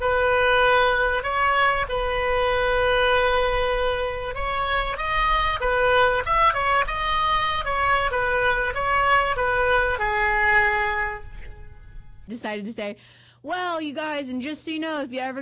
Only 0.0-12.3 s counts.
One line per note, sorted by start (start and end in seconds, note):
0.00 1.23 B4
1.23 1.85 C#5
1.89 4.34 B4
4.34 4.97 C#5
4.97 5.59 D#5
5.60 6.23 B4
6.25 6.53 E5
6.53 6.84 C#5
6.87 7.64 D#5
7.64 8.11 C#5
8.11 8.73 B4
8.74 9.36 C#5
9.36 9.98 B4
9.98 11.23 G#4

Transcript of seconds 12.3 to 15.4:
decided to say. Well, you guys, and just so you know, if you ever